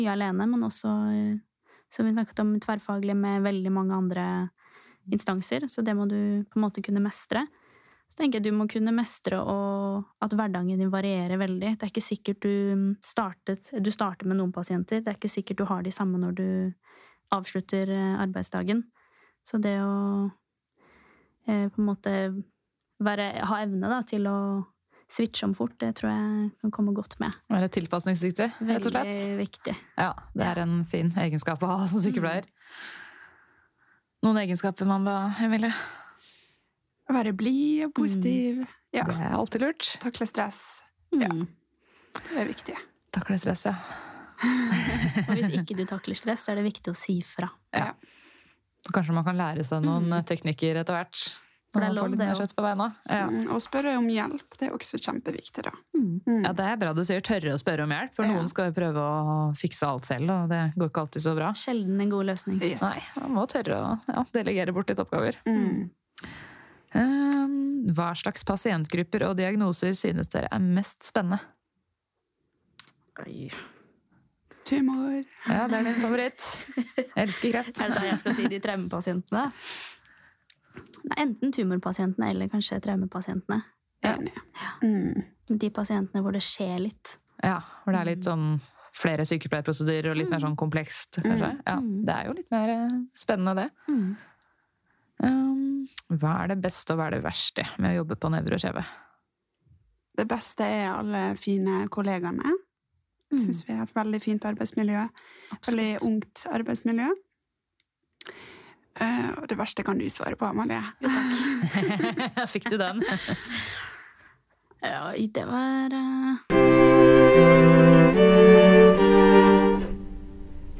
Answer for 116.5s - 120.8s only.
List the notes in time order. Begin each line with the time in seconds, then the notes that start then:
116.50 C3 E4 G4 C5
117.33 E3 C4
118.12 F#3 A3 A4 D5
118.95 G3 D4 G4 A#4